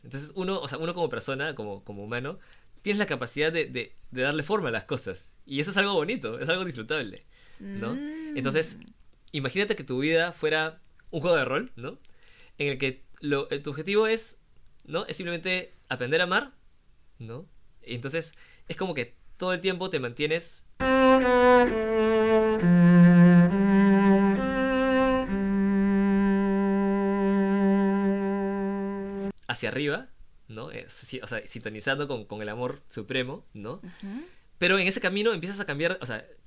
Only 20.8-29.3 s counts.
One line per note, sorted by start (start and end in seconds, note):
20.80 21.22 C4
21.22 21.67 B3
21.70 22.59 A3
22.62 23.49 F3
23.49 24.36 G3
24.36 25.26 C4
25.28 29.31 G3